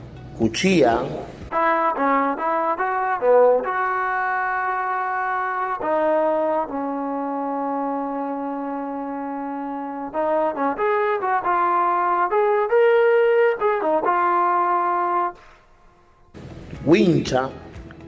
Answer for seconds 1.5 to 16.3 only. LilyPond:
\new Staff \with { instrumentName = "trombone" } { \time 4/4 \tempo 4 = 139 e'4 cis'4 e'4 fis'4 | b4 fis'2.~ | fis'2 dis'2 | cis'1~ |
cis'1 | dis'4 cis'8 gis'4 fis'8 f'4~ | f'4 gis'4 ais'2 | gis'8 dis'8 f'2. | }